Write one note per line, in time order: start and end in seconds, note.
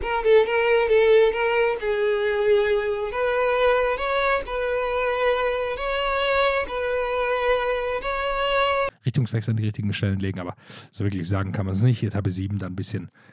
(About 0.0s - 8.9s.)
0.02 0.24 A#4
0.24 0.45 A4
0.45 0.88 A#4
0.88 1.32 A4
1.32 1.77 A#4
1.80 3.11 G#4
3.11 3.97 B4
3.97 4.41 C#5
4.46 5.76 B4
5.76 6.65 C#5
6.67 8.01 B4
8.01 8.89 C#5